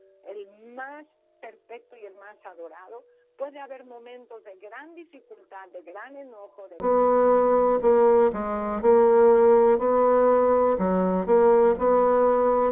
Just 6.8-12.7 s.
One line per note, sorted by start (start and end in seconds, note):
6.80 7.78 B3
7.81 8.31 A#3
8.32 8.81 G#3
8.81 9.78 A#3
9.78 10.77 B3
10.77 11.26 F#3
11.26 11.75 A#3
11.78 12.72 B3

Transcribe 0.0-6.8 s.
el más perfecto y el más adorado, puede haber momentos de gran dificultad, de gran enojo, de